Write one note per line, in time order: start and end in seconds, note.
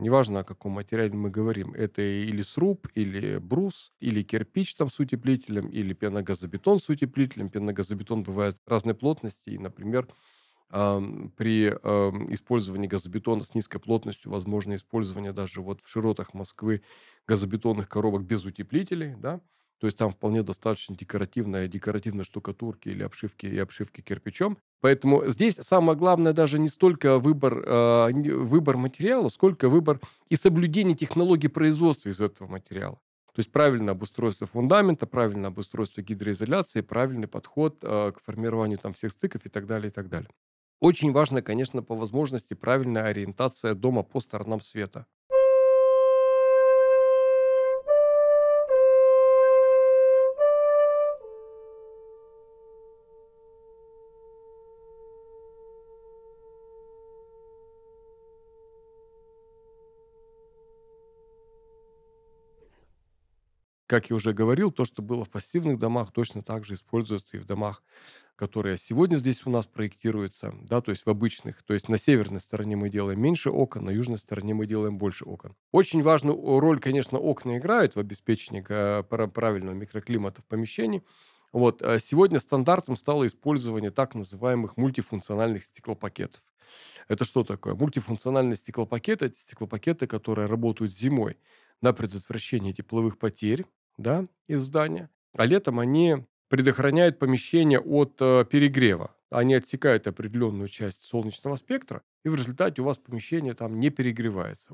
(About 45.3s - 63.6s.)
45.30 47.84 C5
47.86 48.68 D5
48.68 50.37 C5
50.37 51.20 D5
51.20 62.61 A4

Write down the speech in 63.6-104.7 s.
Как я уже говорил, то, что было в пассивных домах, точно так же используется и в домах, которые сегодня здесь у нас проектируются, да, то есть в обычных. То есть на северной стороне мы делаем меньше окон, на южной стороне мы делаем больше окон. Очень важную роль, конечно, окна играют в обеспечении правильного микроклимата в помещении. Вот. А сегодня стандартом стало использование так называемых мультифункциональных стеклопакетов. Это что такое? Мультифункциональные стеклопакеты– это стеклопакеты, которые работают зимой на предотвращение тепловых потерь да, из здания, а летом они предохраняют помещение от э, перегрева. Они отсекают определенную часть солнечного спектра, и в результате у вас помещение там не перегревается.